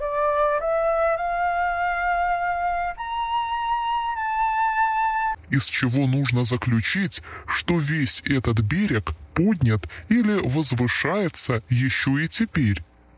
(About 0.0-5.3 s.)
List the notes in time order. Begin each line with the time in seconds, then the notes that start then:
0.00 D5
0.60 E5
1.16 F5
2.96 A#5
4.15 A5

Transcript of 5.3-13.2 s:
из чего нужно заключить, что весь этот берег поднят или возвышается еще и теперь.